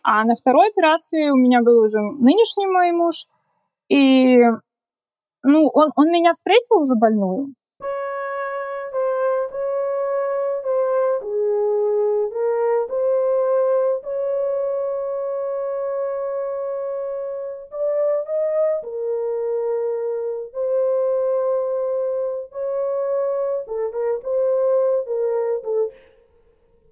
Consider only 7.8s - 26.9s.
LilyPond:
\new Staff \with { instrumentName = "horn" } { \time 4/4 \tempo 4 = 106 cis''2 c''4 cis''4~ | cis''4 c''4 gis'2 | ais'4 c''2 cis''4~ | cis''1~ |
cis''4. d''4 dis''4 ais'8~ | ais'2~ ais'8 c''4.~ | c''2 cis''2 | a'8 ais'8 c''4. ais'4 a'8 | }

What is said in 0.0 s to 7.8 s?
А на второй операции у меня был уже нынешний мой муж, и ну, он, он меня встретил уже больную.